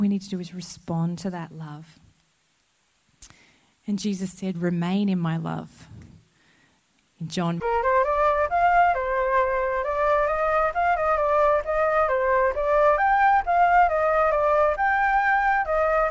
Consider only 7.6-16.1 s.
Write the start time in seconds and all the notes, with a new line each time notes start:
7.61 A#4
7.82 C5
8.04 D5
8.49 F5
8.94 C5
9.84 D5
10.27 D#5
10.74 F5
10.96 D#5
11.17 D5
11.64 D#5
12.08 C5
12.55 D5
12.97 G5
13.45 F5
13.88 D#5
14.31 D5
14.76 G5
15.65 D#5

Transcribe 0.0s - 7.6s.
we need to do is respond to that love. And Jesus said, Remain in my love. In John